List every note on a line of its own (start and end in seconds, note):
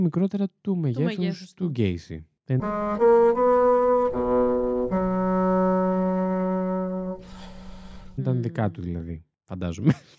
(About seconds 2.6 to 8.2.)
2.60 2.98 G#3
2.98 3.34 A#3
3.34 4.09 B3
4.11 4.87 B2
4.90 7.18 F#3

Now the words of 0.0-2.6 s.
μικρότερα του μεγέθους μεγέθους του του. Γκέισι. Δεν